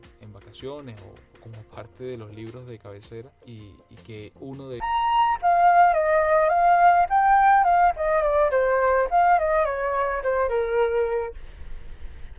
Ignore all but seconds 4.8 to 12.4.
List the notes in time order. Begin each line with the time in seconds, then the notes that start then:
4.80 A#5
5.42 F5
5.93 D#5
6.49 F5
7.09 G5
7.64 F5
7.96 D#5
8.22 D5
8.50 C5
9.10 F5
9.38 D#5
9.65 C#5
10.23 C5
10.49 A#4